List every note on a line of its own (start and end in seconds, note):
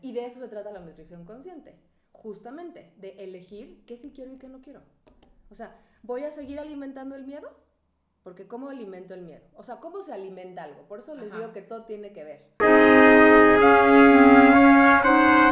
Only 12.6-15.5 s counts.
12.60 13.58 C4
12.60 13.58 D#4
12.60 14.53 G#4
12.60 13.57 D#5
13.58 15.52 C#4
13.58 14.08 C#4
13.58 15.03 F5
14.09 14.56 C4
14.53 15.04 C#4
14.53 15.01 C#5
15.03 15.52 D#4
15.03 15.52 C5
15.03 15.52 F#5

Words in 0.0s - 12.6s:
Y de eso se trata la nutrición consciente. Justamente, de elegir qué sí quiero y qué no quiero. O sea, ¿voy a seguir alimentando el miedo? Porque ¿cómo alimento el miedo? O sea, ¿cómo se alimenta algo? Por eso les Ajá. digo que todo tiene que ver.